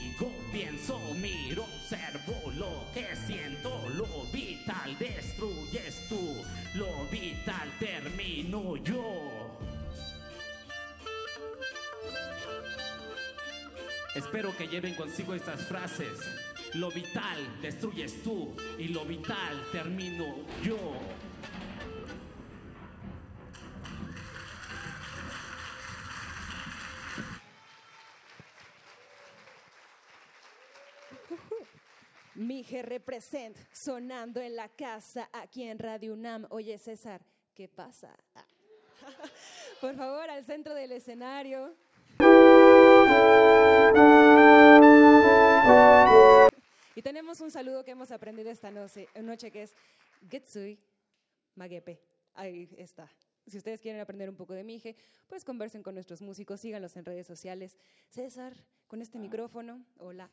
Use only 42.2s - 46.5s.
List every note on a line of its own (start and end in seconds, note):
42.20 43.06 E4
42.20 43.08 G4
42.20 43.06 B4
42.20 43.92 G5
43.06 43.92 C#4
43.06 43.94 E4
43.06 45.63 A4
43.93 45.21 D4
43.93 45.22 D4
43.93 44.36 F#5
44.36 44.79 G5
44.81 46.06 A5
45.21 45.64 C#4
45.21 45.65 E4
45.64 46.08 B3
45.64 46.49 F#4
45.64 46.07 D5
46.06 46.49 A3
46.06 46.49 C#5
46.06 46.49 B5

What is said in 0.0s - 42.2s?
miro, observo lo que siento, lo vital destruyes tú, lo vital termino yo. Espero que lleven consigo estas frases. Lo vital destruyes tú y lo vital termino yo. Mije represent, sonando en la casa aquí en Radio UNAM. Oye, César, ¿qué pasa? Ah. Por favor, al centro del escenario.